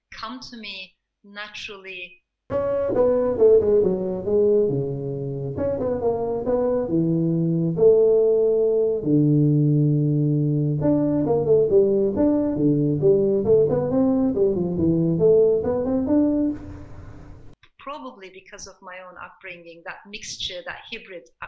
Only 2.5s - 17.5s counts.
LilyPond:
\new Staff \with { instrumentName = "tuba" } { \time 4/4 \tempo 4 = 137 cis'4 b4 a8 gis8 fis4 | gis4 cis2 cis'8 b8 | ais4 b4 e2 | a2. d4~ |
d2. d'4 | ais8 a8 g4 d'4 d4 | g4 a8 b8 c'4 g8 f8 | e4 a4 b8 c'8 d'4 | }